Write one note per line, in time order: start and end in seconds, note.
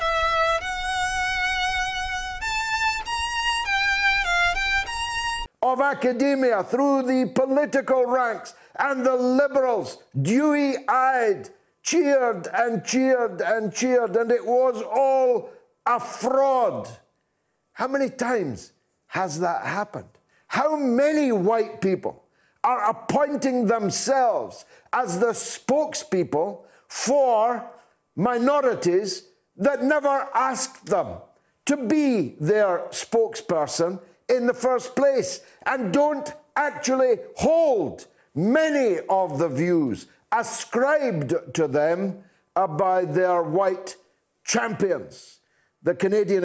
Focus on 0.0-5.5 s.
0.00 0.60 E5
0.60 2.40 F#5
2.40 3.01 A5
3.06 3.65 A#5
3.65 4.24 G5
4.24 4.54 F5
4.55 4.85 G5
4.86 5.46 A#5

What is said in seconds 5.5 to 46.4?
of academia, through the political ranks, and the liberals, dewy eyed, cheered and cheered and cheered, and it was all a fraud. How many times has that happened? how many white people are appointing themselves as the spokespeople for minorities that never asked them to be their spokesperson in the first place and don't actually hold many of the views ascribed to them by their white champions. The Canadian